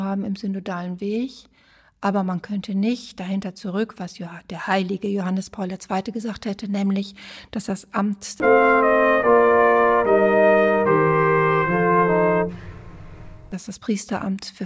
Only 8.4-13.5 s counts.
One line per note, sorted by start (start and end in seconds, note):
8.40 9.23 A3
8.40 9.22 C4
8.40 9.22 C5
8.40 8.82 F5
8.82 9.23 D#5
9.22 10.04 A#3
9.22 10.05 F4
9.22 11.69 A#4
9.22 10.05 D5
10.04 10.85 G3
10.04 10.85 D#4
10.04 10.85 D#5
10.85 11.66 D#3
10.85 11.68 G4
10.85 12.49 C5
11.66 12.49 F3
11.66 12.07 F4
11.66 12.52 A4
12.07 12.48 D#4